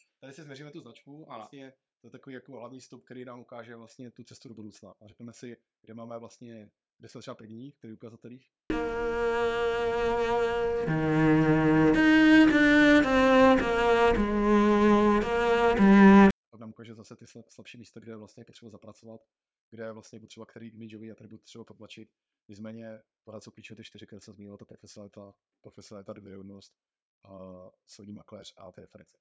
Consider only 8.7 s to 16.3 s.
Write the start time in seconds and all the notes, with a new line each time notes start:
8.70 A#3
10.87 D#3
11.94 D#4
12.51 D4
13.03 C4
13.59 A#3
14.16 G#3
15.22 A#3
15.78 G3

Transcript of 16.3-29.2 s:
a nám ukáže zase ty slabší místa, kde je vlastně potřeba zapracovat, kde je vlastně potřeba který imidžový atribut třeba potlačit. Nicméně pořád jsou klíčové ty čtyři, které jsem zmínil, ta profesionalita, profesionalita, důvěryhodnost, a soudní makléř a ty reference.